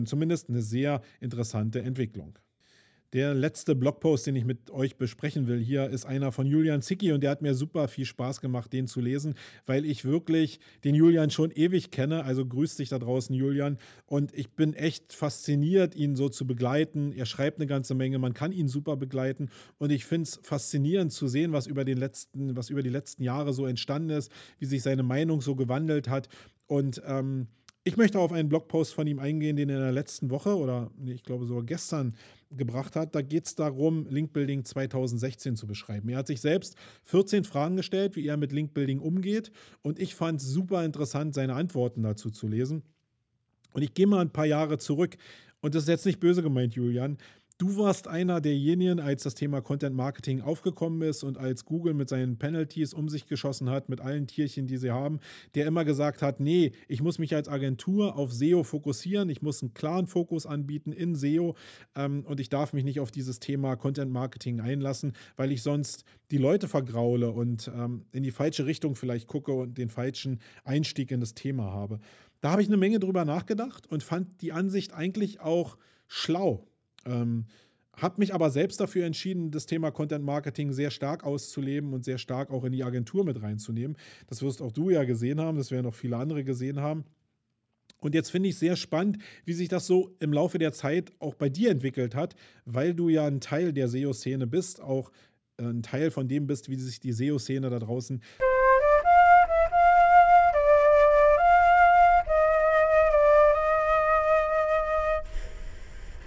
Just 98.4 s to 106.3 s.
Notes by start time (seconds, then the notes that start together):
98.40 C5
98.80 D5
99.03 F5
99.47 E5
99.71 F5
100.53 D5
101.37 F5
102.26 D#5
103.10 D5
103.53 D#5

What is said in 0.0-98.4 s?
Zumindest eine sehr interessante Entwicklung. Der letzte Blogpost, den ich mit euch besprechen will, hier ist einer von Julian Zicki und der hat mir super viel Spaß gemacht, den zu lesen, weil ich wirklich den Julian schon ewig kenne. Also grüß dich da draußen, Julian. Und ich bin echt fasziniert, ihn so zu begleiten. Er schreibt eine ganze Menge, man kann ihn super begleiten. Und ich finde es faszinierend zu sehen, was über, den letzten, was über die letzten Jahre so entstanden ist, wie sich seine Meinung so gewandelt hat. Und ähm, ich möchte auf einen Blogpost von ihm eingehen, den er in der letzten Woche oder nee, ich glaube sogar gestern gebracht hat. Da geht es darum, Linkbuilding 2016 zu beschreiben. Er hat sich selbst 14 Fragen gestellt, wie er mit Linkbuilding umgeht. Und ich fand es super interessant, seine Antworten dazu zu lesen. Und ich gehe mal ein paar Jahre zurück. Und das ist jetzt nicht böse gemeint, Julian. Du warst einer derjenigen, als das Thema Content Marketing aufgekommen ist und als Google mit seinen Penalties um sich geschossen hat, mit allen Tierchen, die sie haben, der immer gesagt hat, nee, ich muss mich als Agentur auf SEO fokussieren, ich muss einen klaren Fokus anbieten in SEO ähm, und ich darf mich nicht auf dieses Thema Content Marketing einlassen, weil ich sonst die Leute vergraule und ähm, in die falsche Richtung vielleicht gucke und den falschen Einstieg in das Thema habe. Da habe ich eine Menge drüber nachgedacht und fand die Ansicht eigentlich auch schlau. Ähm, habe mich aber selbst dafür entschieden, das Thema Content Marketing sehr stark auszuleben und sehr stark auch in die Agentur mit reinzunehmen. Das wirst auch du ja gesehen haben, das werden auch viele andere gesehen haben. Und jetzt finde ich sehr spannend, wie sich das so im Laufe der Zeit auch bei dir entwickelt hat, weil du ja ein Teil der SEO-Szene bist, auch ein Teil von dem bist, wie sich die SEO-Szene da draußen